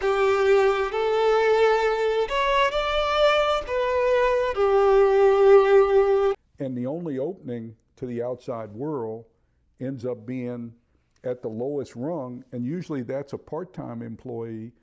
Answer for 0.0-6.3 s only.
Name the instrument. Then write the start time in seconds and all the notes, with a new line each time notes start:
violin
0.01 G4
0.91 A4
2.28 C#5
2.71 D5
3.67 B4
4.54 G4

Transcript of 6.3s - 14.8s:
And the only opening to the outside world ends up being at the lowest rung, and usually that's a part time employee